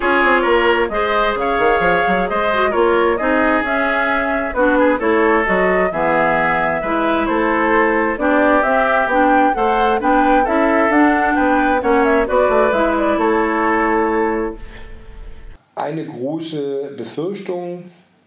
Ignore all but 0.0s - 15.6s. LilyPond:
<<
  \new Staff \with { instrumentName = "flute" } { \time 4/4 \tempo 4 = 132 cis''2 dis''4 f''4~ | f''4 dis''4 cis''4 dis''4 | e''2 b'4 cis''4 | dis''4 e''2. |
c''2 d''4 e''4 | g''4 fis''4 g''4 e''4 | fis''4 g''4 fis''8 e''8 d''4 | e''8 d''8 cis''2. | }
  \new Staff \with { instrumentName = "oboe" } { \time 4/4 gis'4 ais'4 c''4 cis''4~ | cis''4 c''4 ais'4 gis'4~ | gis'2 fis'8 gis'8 a'4~ | a'4 gis'2 b'4 |
a'2 g'2~ | g'4 c''4 b'4 a'4~ | a'4 b'4 cis''4 b'4~ | b'4 a'2. | }
  \new Staff \with { instrumentName = "clarinet" } { \time 4/4 f'2 gis'2~ | gis'4. fis'8 f'4 dis'4 | cis'2 d'4 e'4 | fis'4 b2 e'4~ |
e'2 d'4 c'4 | d'4 a'4 d'4 e'4 | d'2 cis'4 fis'4 | e'1 | }
  \new Staff \with { instrumentName = "bassoon" } { \time 4/4 cis'8 c'8 ais4 gis4 cis8 dis8 | f8 fis8 gis4 ais4 c'4 | cis'2 b4 a4 | fis4 e2 gis4 |
a2 b4 c'4 | b4 a4 b4 cis'4 | d'4 b4 ais4 b8 a8 | gis4 a2. | }
>>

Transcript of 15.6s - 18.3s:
eine große Befürchtung,